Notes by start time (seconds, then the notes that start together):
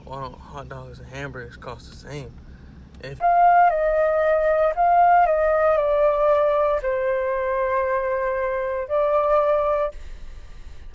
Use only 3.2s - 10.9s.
3.20 F5
3.69 D#5
4.75 F5
5.26 D#5
5.77 D5
6.82 C5
8.88 D5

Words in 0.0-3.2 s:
why don't hot dogs and hamburgers cost the same? If